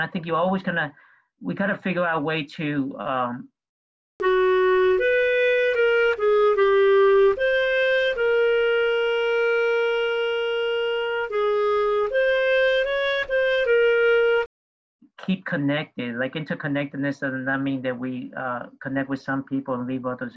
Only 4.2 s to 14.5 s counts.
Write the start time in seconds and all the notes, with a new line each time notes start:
4.20 F#4
4.99 B4
5.75 A#4
6.18 G#4
6.55 G4
7.36 C5
8.15 A#4
11.30 G#4
12.10 C5
12.84 C#5
13.28 C5
13.66 A#4